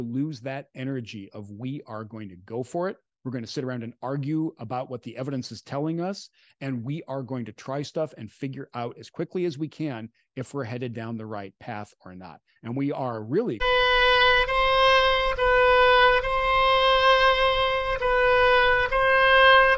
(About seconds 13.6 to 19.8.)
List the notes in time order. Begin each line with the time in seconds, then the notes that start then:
13.60 B4
14.47 C5
15.37 B4
16.22 C5
18.00 B4
18.91 C5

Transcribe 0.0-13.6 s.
lose that energy of we are going to go for it. We're going to sit around and argue about what the evidence is telling us. And we are going to try stuff and figure out as quickly as we can if we're headed down the right path or not. And we are really